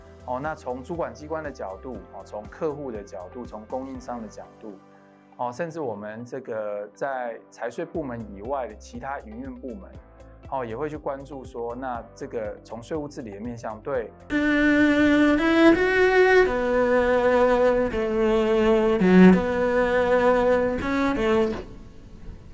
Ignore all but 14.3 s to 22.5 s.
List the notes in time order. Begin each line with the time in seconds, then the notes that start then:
14.30 D4
15.38 E4
15.75 F#4
16.46 B3
17.91 A3
19.00 F#3
19.33 B3
20.81 C#4
21.15 A3